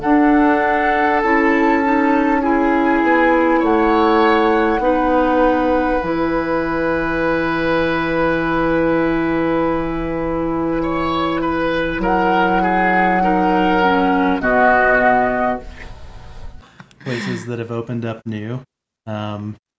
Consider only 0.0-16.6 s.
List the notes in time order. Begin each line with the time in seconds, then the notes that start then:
0.00 D4 A4 F#5
1.22 C#4 E4 A5
1.83 D#4
2.41 E4 G#4 G#5
3.02 B3
3.59 A3 C#5 F#5
4.79 B3 D#4 B4
6.02 E3 E4 G#5
10.82 C#5
11.40 B4
11.98 F#3 A#4 F#5
12.62 G#4
13.21 D#4 A#4
13.83 C#4
14.39 B2 B3 F#4 D#5